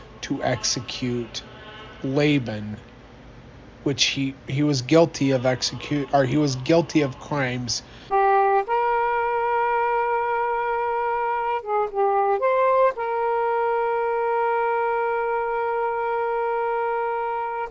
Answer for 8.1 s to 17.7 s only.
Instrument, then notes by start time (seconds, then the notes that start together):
saxophone
8.10 G4
8.67 A#4
11.61 G#4
11.91 G4
12.39 C5
12.96 A#4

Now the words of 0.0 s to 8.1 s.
to execute Laban, which he he was guilty of execute or he was guilty of crimes